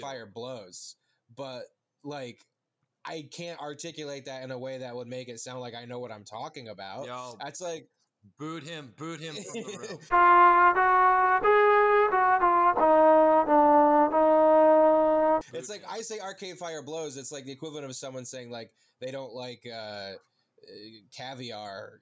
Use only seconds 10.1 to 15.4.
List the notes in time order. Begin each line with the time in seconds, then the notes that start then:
10.11 F4
10.75 F#4
11.43 G#4
12.11 F#4
12.41 F4
12.79 D#4
13.46 D4
14.10 D#4